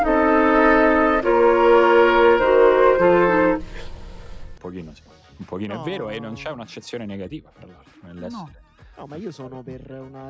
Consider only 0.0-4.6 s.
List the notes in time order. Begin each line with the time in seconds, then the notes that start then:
0.00 C4 D#4 A4 D#5
1.23 A#3 F4 A#4 C#5
2.38 D#3 F#4 C5
2.98 F3 F4 A4
3.27 D#4